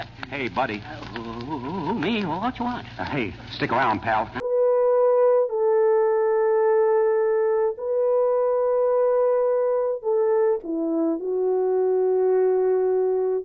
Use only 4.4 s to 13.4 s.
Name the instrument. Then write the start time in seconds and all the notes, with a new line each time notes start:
horn
4.40 B4
5.49 A4
7.77 B4
10.02 A4
10.63 E4
11.19 F#4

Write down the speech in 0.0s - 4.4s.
Hey, buddy. Ooh, me? What you want? Uh, hey, stick around, pal.